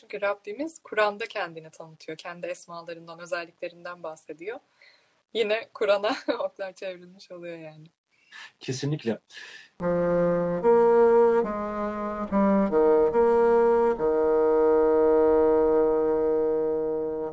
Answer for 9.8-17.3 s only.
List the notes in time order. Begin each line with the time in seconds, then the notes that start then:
9.80 F3
10.61 A#3
11.42 G#3
12.30 G3
12.69 D#3
13.11 A#3
13.97 D#3